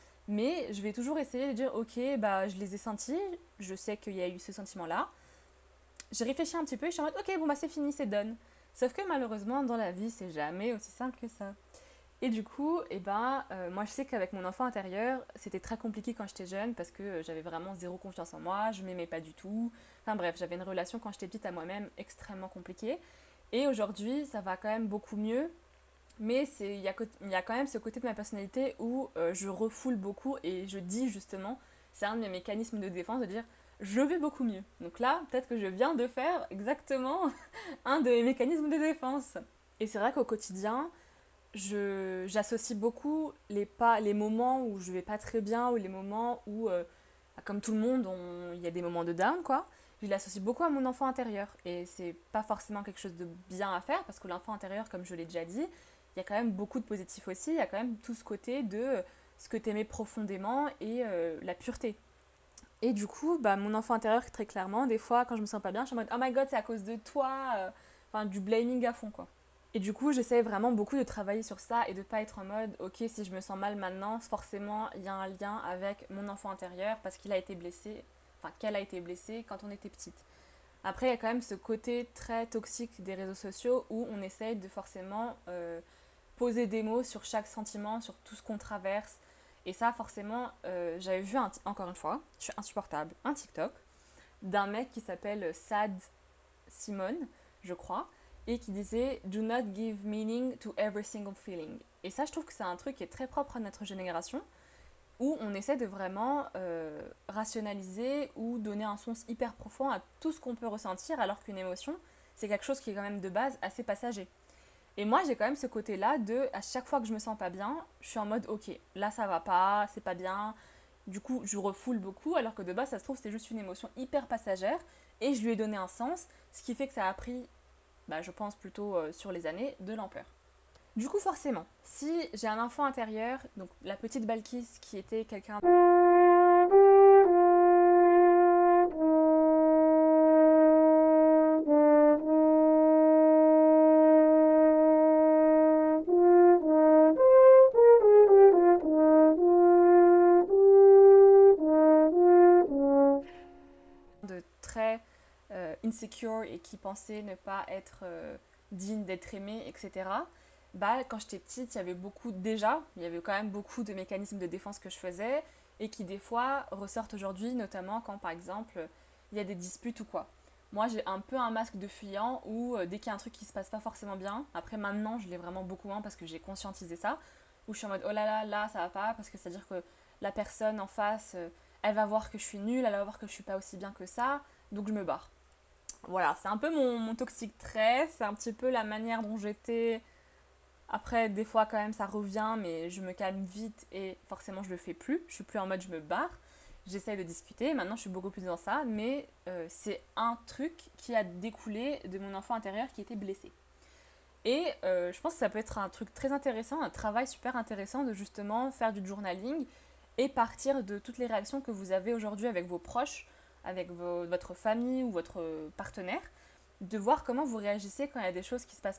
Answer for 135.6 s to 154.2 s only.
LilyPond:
\new Staff \with { instrumentName = "horn" } { \time 4/4 \tempo 4 = 109 f'2 g'4 f'4~ | f'2 dis'2~ | dis'2. d'4 | dis'1~ |
dis'2. f'4 | dis'4 c''4 ais'8 gis'8 g'8 f'8 | dis'4 f'2 g'4~ | g'4 dis'4 f'4 cis'4 | }